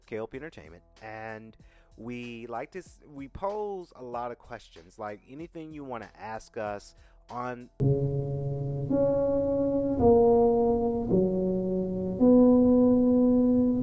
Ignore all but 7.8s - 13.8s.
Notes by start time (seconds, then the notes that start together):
7.80 C#3
8.89 C#4
9.99 A#3
11.10 F#3
12.19 B3